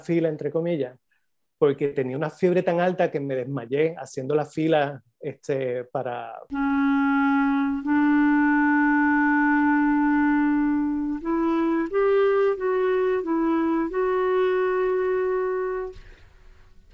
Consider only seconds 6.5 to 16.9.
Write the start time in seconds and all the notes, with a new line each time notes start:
6.50 C#4
7.82 D4
11.21 E4
11.90 G4
12.56 F#4
13.22 E4
13.89 F#4